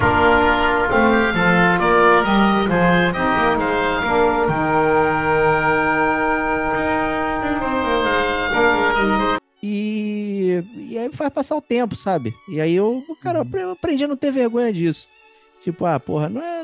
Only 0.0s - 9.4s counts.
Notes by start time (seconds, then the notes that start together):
0.00 A#3 D4 F4 A#4
0.87 A3 C4 F5
1.10 G4
1.34 F3 F4 A4
1.79 A#3 A#4 D5
2.23 G3 G4 D#5
2.65 F3 F4 G#4 C5
3.12 C4 D#4 G4 D#5
3.37 A#3
3.57 G#3 C5 F5
4.02 A#3 D4 A#4
4.47 D#3 D#4 G5
6.73 D#4
7.41 D4
7.60 C4 C5
7.83 A#3
8.04 G#3 F5
8.50 A#3 D4 A#4
8.74 G#3
8.94 G3 D#4 D#5
9.18 G#3 C5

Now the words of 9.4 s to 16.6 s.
e, e aí faz passar o tempo, sabe? E aí eu, cara, eu eu aprendi a não ter vergonha disso. Tipo, ah, porra, não é.